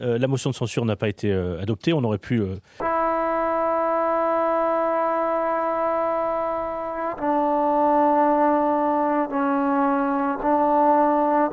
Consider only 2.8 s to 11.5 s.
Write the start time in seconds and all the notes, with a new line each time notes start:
2.80 E4
7.17 D4
9.29 C#4
10.42 D4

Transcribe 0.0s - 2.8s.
euh, la motion de censure n'a pas été euh, adoptée. On aurait pu euh,